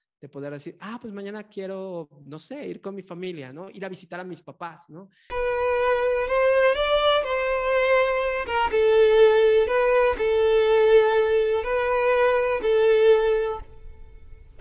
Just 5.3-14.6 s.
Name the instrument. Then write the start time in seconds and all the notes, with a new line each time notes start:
violin
5.30 B4
6.27 C5
6.75 D5
7.23 C5
8.46 A#4
8.71 A4
9.67 B4
10.18 A4
11.63 B4
12.61 A4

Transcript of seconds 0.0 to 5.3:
de poder decir, ah, pues mañana quiero, no sé, ir con mi familia, ¿no? Ir a visitar a mis papás, ¿no?